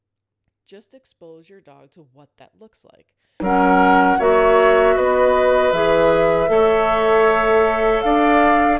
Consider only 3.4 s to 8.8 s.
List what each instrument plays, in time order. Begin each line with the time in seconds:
3.40 bassoon F#3, clarinet C#4, oboe A#4, flute F#5
4.18 bassoon A#3, clarinet F#4, oboe C#5, flute E5
4.95 bassoon B3, oboe B4, flute D#5
5.71 bassoon E3, clarinet G#4, flute E5
6.47 bassoon A3, clarinet A4, oboe C#5
8.01 bassoon D4, oboe D5, flute F5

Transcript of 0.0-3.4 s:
Just expose your dog to what that looks like